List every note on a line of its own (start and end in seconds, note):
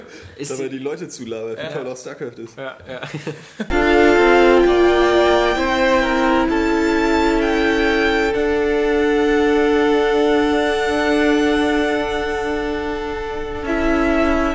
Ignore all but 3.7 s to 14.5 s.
3.70 4.17 D4
3.70 5.55 F4
3.70 4.63 A4
3.70 4.59 F5
4.17 4.63 C4
4.59 5.56 A#3
4.59 6.44 G5
4.67 5.57 D5
5.55 6.48 C4
5.55 8.32 E4
5.55 6.02 C5
6.02 6.48 A#4
6.48 8.33 C#4
6.48 14.55 A4
6.48 7.41 A5
7.41 8.33 G5
8.33 13.65 D4
8.33 13.63 D4
8.33 13.64 F#5
13.63 14.55 C#4
13.63 14.55 E4
13.63 14.55 E5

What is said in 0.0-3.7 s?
ist Dabei die Leute zulabert, wie Ja. toll auch StarCraft ist. Ja, ja.